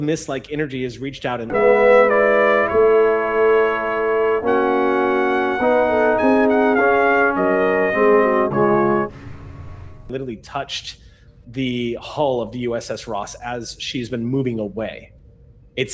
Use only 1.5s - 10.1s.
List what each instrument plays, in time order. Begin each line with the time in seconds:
1.50 tuba G#3, trombone B3, horn B4, trumpet E5
2.09 trombone E4, trumpet D5
2.68 tuba A3, horn A4, trumpet C#5
4.42 tuba A#3, trombone C#4, horn F#4, trumpet F#5
5.59 tuba B3, trombone D#4, horn B4
5.88 horn A4
6.18 tuba C4, horn G#4, trumpet G#5
6.49 trumpet F#5
6.75 tuba C#4, trombone C#4, trumpet F5
7.36 tuba F#3, horn A#4, trumpet D#5
7.92 tuba G#3, trombone C4, horn G#4
8.22 horn F#4
8.50 tuba C#3, trombone G#3, horn F4, trumpet C#5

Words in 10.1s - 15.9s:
literally touched the hull of the USS Ross as she's been moving away. It's